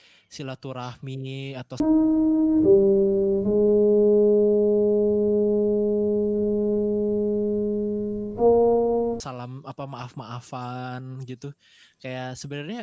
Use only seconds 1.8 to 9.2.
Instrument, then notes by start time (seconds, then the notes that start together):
tuba
1.80 D#4
2.63 G3
3.44 G#3
8.38 A#3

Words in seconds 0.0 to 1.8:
silaturahmi atau